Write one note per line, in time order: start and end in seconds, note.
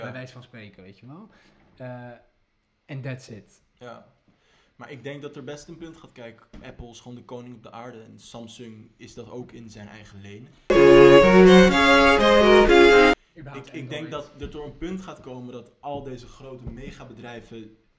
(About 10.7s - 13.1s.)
10.70 11.22 C#3
10.70 11.21 F4
10.70 11.22 G#4
10.70 11.43 C#5
11.22 11.68 F#3
11.22 11.72 F#4
11.22 11.46 A#4
11.46 11.70 C5
11.46 11.70 F#5
11.68 12.16 C#4
11.68 12.41 G#4
11.68 12.19 C#5
11.68 12.19 F5
12.18 12.67 G#3
12.18 12.43 C5
12.18 12.67 D#5
12.41 12.65 F#4
12.41 12.67 A#4
12.67 12.91 C#4
12.67 12.91 F4
12.67 13.13 G#4
12.67 13.13 F5
12.91 13.13 C4
12.91 13.13 D#4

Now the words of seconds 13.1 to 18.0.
Ik, ik denk dat er door een punt gaat komen dat al deze grote megabedrijven